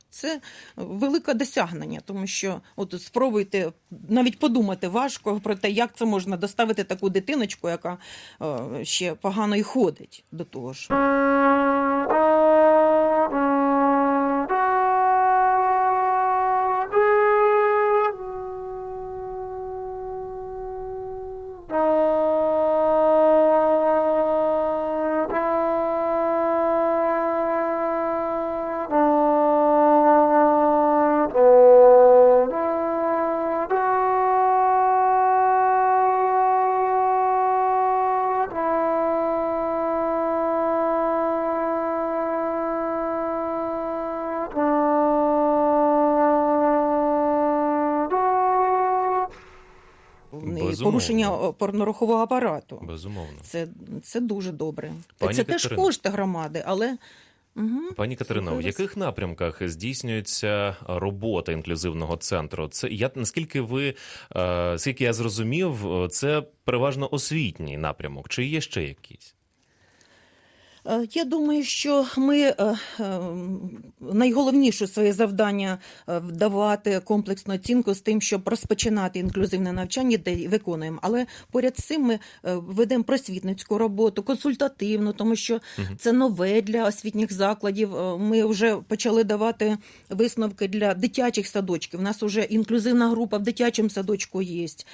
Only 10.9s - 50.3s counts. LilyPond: \new Staff \with { instrumentName = "trombone" } { \time 4/4 \tempo 4 = 50 cis'4 dis'4 cis'4 fis'4~ | fis'4 gis'4 fis'2~ | fis'4 dis'2. | e'2. d'4~ |
d'4 b4 e'4 fis'4~ | fis'2. e'4~ | e'1 | d'2. fis'4 | }